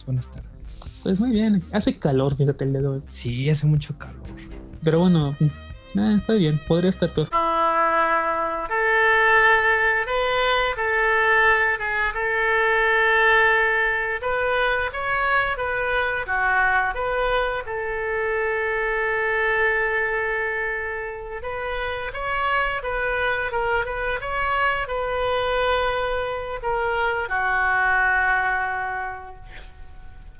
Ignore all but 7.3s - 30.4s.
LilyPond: \new Staff \with { instrumentName = "oboe" } { \time 4/4 \tempo 4 = 87 e'2 a'2 | b'4 a'4. gis'8 a'4~ | a'2 b'4 cis''4 | b'4 fis'4 b'4 a'4~ |
a'1~ | a'8 b'4 cis''4 b'4 ais'8 | b'8 cis''4 b'2~ b'8 | ais'4 fis'2. | }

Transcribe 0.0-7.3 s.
Buenas tardes. Pues muy bien. Hace calor, fíjate el dedo. Sí, hace mucho calor. Pero bueno, eh, está bien. Podría estar peor.